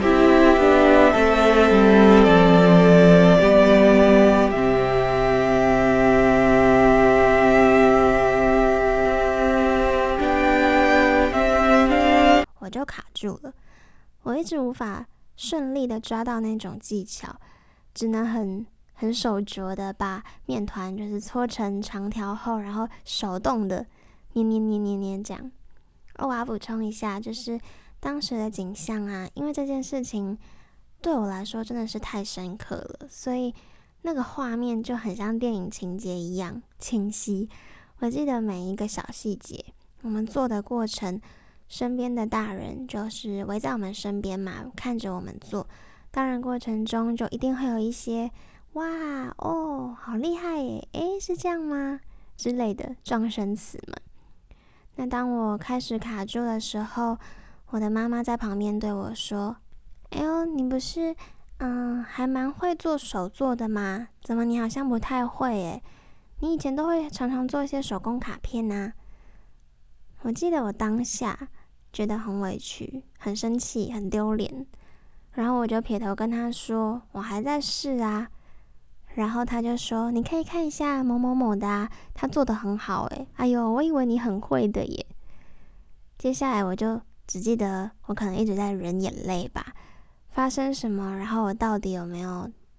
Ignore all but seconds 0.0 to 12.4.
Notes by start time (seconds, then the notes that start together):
0.00 C4 E4 G4 E5
0.56 B3 D4
1.12 A3 C4 A4
1.70 G3
2.23 F3 D5
3.39 G3 B3 G4
4.51 C3 C4 E5
9.05 C4
10.18 B3 D4 G5
11.31 C4 E5
11.89 D4 F5